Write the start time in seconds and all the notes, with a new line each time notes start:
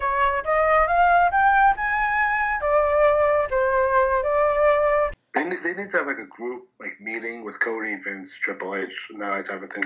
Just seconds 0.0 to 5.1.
0.00 C#5
0.44 D#5
0.87 F5
1.31 G5
1.76 G#5
2.60 D5
3.50 C5
4.23 D5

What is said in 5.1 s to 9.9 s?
They need, they need to have like a group like meeting with Cody, Vince, Triple H, and that type of thing.